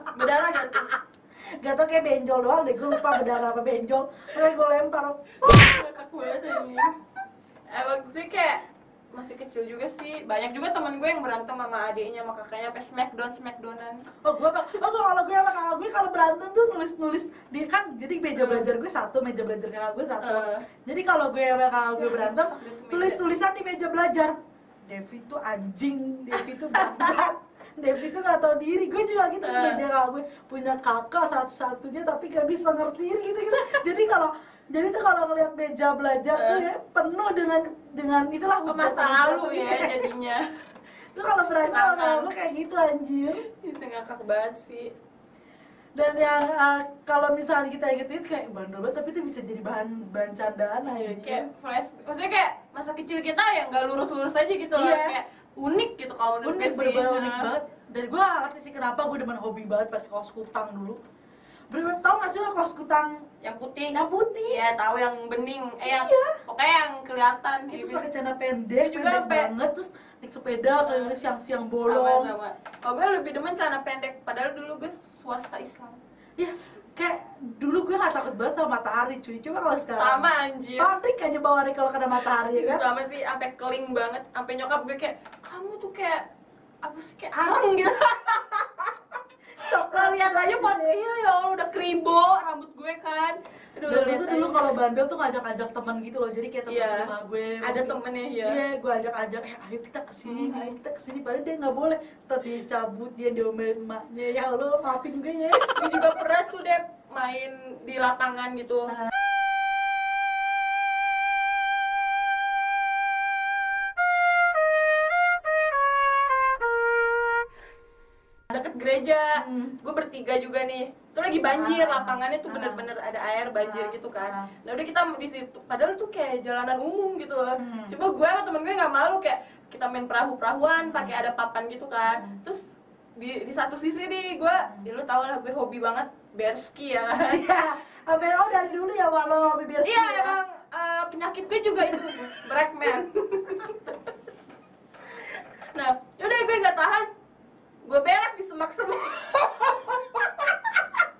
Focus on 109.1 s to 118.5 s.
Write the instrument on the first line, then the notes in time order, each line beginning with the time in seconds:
trumpet
109.10 G5
113.96 F5
114.54 D#5
115.09 F5
115.44 D#5
115.71 C#5
116.28 C5
116.60 A#4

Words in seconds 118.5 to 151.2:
deket gereja Hmm. gue bertiga juga nih itu lagi banjir Ah. lapangannya tuh Ah. bener-bener ada air banjir Ah. gitu kan nah udah kita di situ padahal tuh kayak jalanan umum gitu loh Hmm. cuma gue sama temen gue nggak malu kayak kita main perahu-perahuan Hmm. pakai ada papan gitu kan Hmm. terus di, di satu sisi nih gue ya lu tau lah gue hobi banget berski ya kan Iya, lo dari dulu ya walau bibir Iya emang eh, penyakit gue juga itu Brackman. nah, yaudah gue nggak tahan, gue belak di semak-semak.